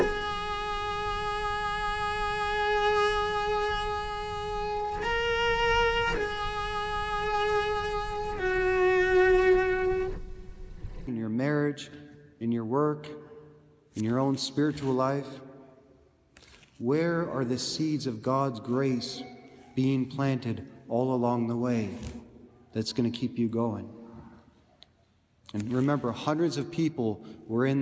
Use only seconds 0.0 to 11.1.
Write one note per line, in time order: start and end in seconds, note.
0.00 5.02 G#4
5.02 6.15 A#4
6.15 8.39 G#4
8.39 10.07 F#4